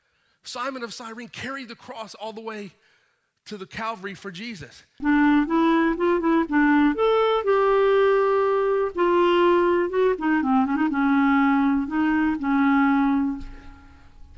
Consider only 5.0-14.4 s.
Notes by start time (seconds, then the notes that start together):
5.00 D4
5.46 E4
5.96 F4
6.19 E4
6.48 D4
6.94 A4
7.44 G4
8.95 F4
9.89 F#4
10.18 D#4
10.42 C4
10.65 C#4
10.76 D#4
10.89 C#4
11.87 D#4
12.39 C#4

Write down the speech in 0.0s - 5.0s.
Simon of Cyrene carried the cross all the way to the Calvary for Jesus.